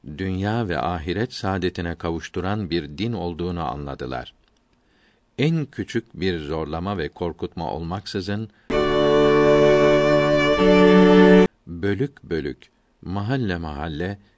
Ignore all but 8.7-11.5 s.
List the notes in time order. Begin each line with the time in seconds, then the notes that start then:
8.70 D3 A3 F#4 D5
10.56 F#3 D4 A4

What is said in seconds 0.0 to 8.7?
dünya ve ahiret saadetine kavuşturan bir din olduğunu anladılar. En küçük bir zorlama ve korkutma olmaksızın